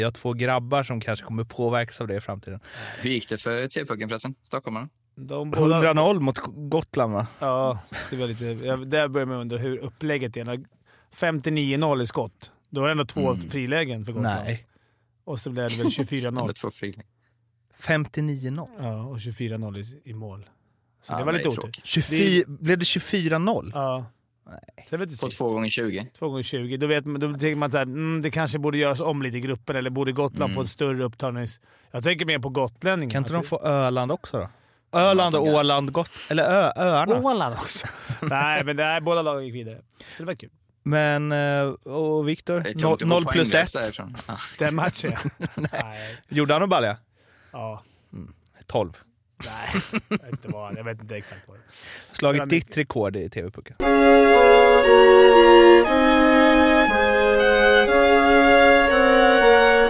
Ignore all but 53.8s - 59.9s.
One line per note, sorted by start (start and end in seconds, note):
53.80 54.31 C#4
53.80 54.84 G#4
53.80 55.83 C#5
53.80 54.83 F5
54.33 54.84 B3
54.83 55.86 A#3
54.83 55.33 F#4
54.83 55.84 A#5
55.33 55.84 F4
55.83 56.87 C4
55.83 56.88 D#4
55.83 56.85 D#5
55.83 57.36 G#5
56.87 57.87 G#3
56.87 58.87 G#4
56.87 57.87 C5
57.39 57.87 F#5
57.87 58.88 C#4
57.87 59.90 C#5
57.87 58.89 F5
58.87 59.40 C4
58.87 59.88 A#4
58.87 59.90 F#5
59.40 59.90 A#3